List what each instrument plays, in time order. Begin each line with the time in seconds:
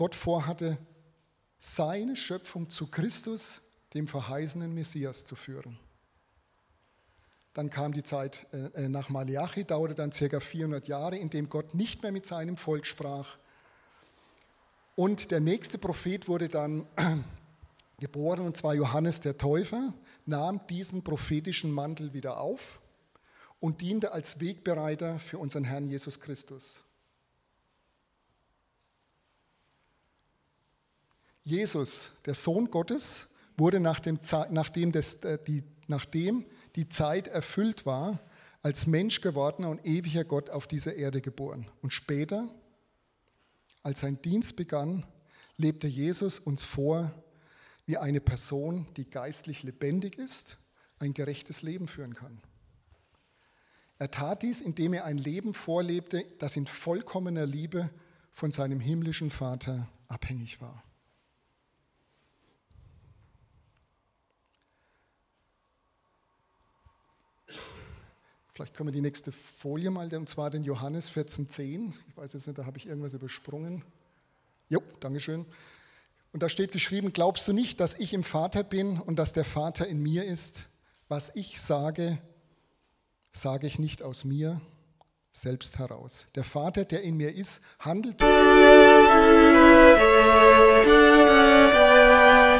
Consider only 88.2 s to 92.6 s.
88.20 cello D4, viola F#4, violin A4 D5
89.08 cello C#4, viola E4, violin E5
89.53 violin B4
89.94 cello A3, viola A4, violin C#5
90.84 cello D4, violin D5 F#5
91.27 cello C#4
91.72 cello B3, viola B4, violin G5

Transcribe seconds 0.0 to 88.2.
Gott vorhatte, seine Schöpfung zu Christus, dem verheißenen Messias, zu führen. Dann kam die Zeit äh, äh, nach Malachi, dauerte dann circa 400 Jahre, in dem Gott nicht mehr mit seinem Volk sprach. Und der nächste Prophet wurde dann geboren, und zwar Johannes der Täufer, nahm diesen prophetischen Mantel wieder auf und diente als Wegbereiter für unseren Herrn Jesus Christus. Jesus, der Sohn Gottes, wurde nachdem, nachdem, das, äh, die, nachdem die Zeit erfüllt war, als Mensch gewordener und ewiger Gott auf dieser Erde geboren. Und später, als sein Dienst begann, lebte Jesus uns vor wie eine Person, die geistlich lebendig ist, ein gerechtes Leben führen kann. Er tat dies, indem er ein Leben vorlebte, das in vollkommener Liebe von seinem himmlischen Vater abhängig war. Vielleicht können wir die nächste Folie mal, und zwar den Johannes 14,10. Ich weiß jetzt nicht, da habe ich irgendwas übersprungen. Jo, Dankeschön. Und da steht geschrieben, glaubst du nicht, dass ich im Vater bin und dass der Vater in mir ist? Was ich sage, sage ich nicht aus mir selbst heraus. Der Vater, der in mir ist, handelt